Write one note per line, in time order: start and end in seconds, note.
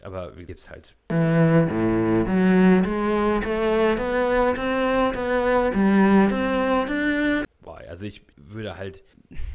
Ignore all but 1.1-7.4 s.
1.10 1.68 E3
1.69 2.26 A2
2.26 2.84 F#3
2.84 3.42 G#3
3.44 3.97 A3
3.97 4.55 B3
4.56 5.13 C4
5.14 5.72 B3
5.74 6.30 G3
6.30 6.87 C4
6.87 7.45 D4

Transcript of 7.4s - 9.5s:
boah, also ich würde halt,